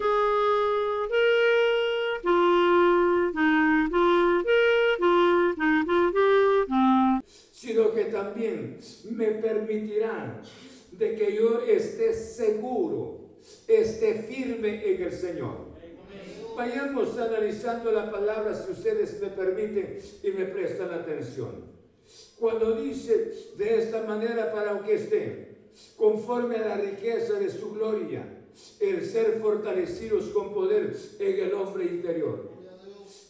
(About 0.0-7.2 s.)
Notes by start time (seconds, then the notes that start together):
0.00 G#4
1.09 A#4
2.23 F4
3.33 D#4
3.89 F4
4.44 A#4
4.98 F4
5.56 D#4
5.85 F4
6.12 G4
6.67 C4